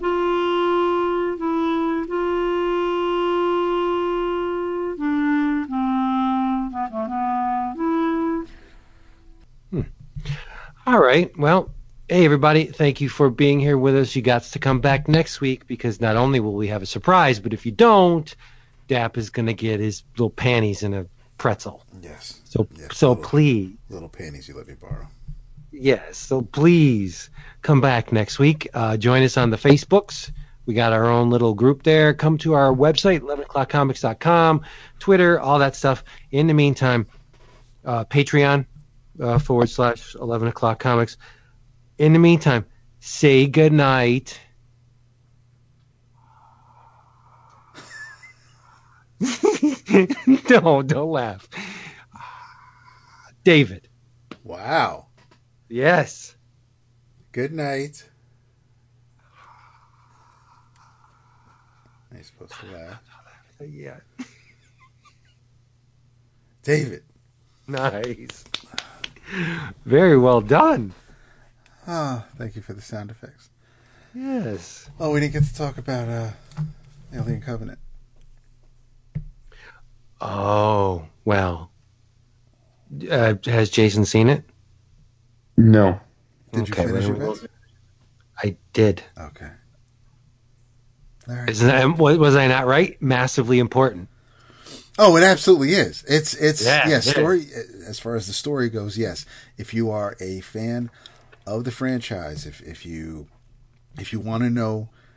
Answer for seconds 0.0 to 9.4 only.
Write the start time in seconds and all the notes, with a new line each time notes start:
0.00 F4
1.37 E4
2.07 F4
4.97 D4
5.67 C4
6.70 B3
6.90 A3
7.06 B3
7.74 E4